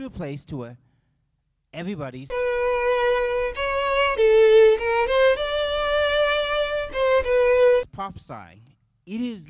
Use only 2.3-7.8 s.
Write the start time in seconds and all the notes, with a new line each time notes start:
2.30 B4
3.55 C#5
4.16 A4
4.79 A#4
5.07 C5
5.36 D5
6.93 C5
7.24 B4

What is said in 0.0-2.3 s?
a place to where everybody's